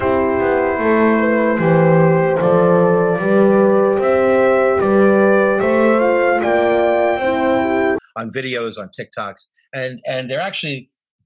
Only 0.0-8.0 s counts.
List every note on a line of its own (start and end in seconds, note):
0.00 0.39 C4
0.00 1.59 E4
0.00 0.79 G4
0.00 2.40 C5
0.39 0.78 B3
0.78 1.58 A3
0.78 1.19 A4
1.19 1.59 B4
1.58 2.38 E3
1.58 2.39 G4
1.58 3.20 C5
2.40 3.18 F3
2.40 3.20 A4
2.40 4.01 D5
3.18 3.98 G3
3.18 5.99 G4
3.18 3.98 B4
3.98 4.78 C4
3.98 4.78 C5
3.98 4.80 E5
4.80 5.60 G3
4.80 5.60 B4
4.80 5.60 D5
5.60 6.41 A3
5.60 6.40 C5
5.60 6.00 E5
5.99 7.19 F4
5.99 6.40 F5
6.41 7.16 A#3
6.41 7.20 D5
6.41 7.99 G5
7.16 7.96 C4
7.16 7.60 C5
7.23 7.99 E4
7.61 7.99 G4